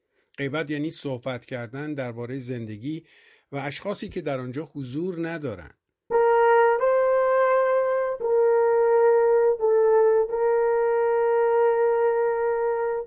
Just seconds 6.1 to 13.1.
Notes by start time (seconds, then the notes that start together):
6.11 A#4
6.79 C5
8.20 A#4
9.59 A4
10.29 A#4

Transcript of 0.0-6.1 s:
غیبت یعنی صحبت کردن درباره زندگی و اشخاصی که در آنجا حضور ندارند